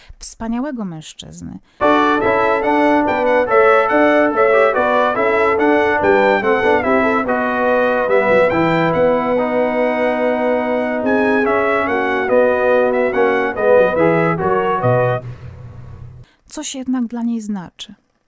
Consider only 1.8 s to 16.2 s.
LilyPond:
<<
  \new Staff \with { instrumentName = "trumpet" } { \time 4/4 \tempo 4 = 143 d''4 e''4 fis''4 g''8 fis''8 | e''4 fis''4 e''4 d''4 | e''4 fis''4 g''4 fis''4 | e''4 dis''2 e''4 |
g''4 fis''2.~ | fis''2 gis''4 e''4 | fis''4 dis''4. e''8 fis''4 | dis''4 e''4 cis''4 dis''4 | }
  \new Staff \with { instrumentName = "horn" } { \time 4/4 a'2. b'4 | cis''4 d''4 cis''4 b'4 | a'2 b'4 a'4 | g'8 a'8 b'2.~ |
b'1~ | b'2 gis'2 | fis'1 | b'2 ais'4 b'4 | }
  \new Staff \with { instrumentName = "trombone" } { \time 4/4 fis'4 e'4 d'2 | a'2~ a'8 g'8 fis'4 | e'4 d'2 c'8 d'8 | e'4 fis'2 b4 |
e'2 dis'2~ | dis'2. cis'4~ | cis'4 b2 cis'4 | b4 gis'4 fis'2 | }
  \new Staff \with { instrumentName = "tuba" } { \time 4/4 d'4 cis'4 d'4 b4 | a4 d'4 a4 b4 | cis'4 d'4 g4 a8 b8 | c'4 b2 g8 fis8 |
e4 b2.~ | b2 c'4 cis'4 | ais4 b2 ais4 | gis8 fis8 e4 fis4 b,4 | }
>>